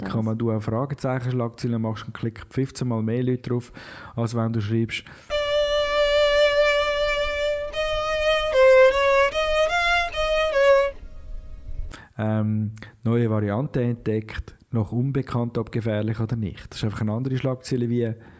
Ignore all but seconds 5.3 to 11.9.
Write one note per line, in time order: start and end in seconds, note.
5.30 7.70 D5
7.73 8.53 D#5
8.53 8.91 C5
8.91 9.31 C#5
9.31 9.68 D#5
9.68 10.08 F5
10.13 10.52 D#5
10.52 10.92 C#5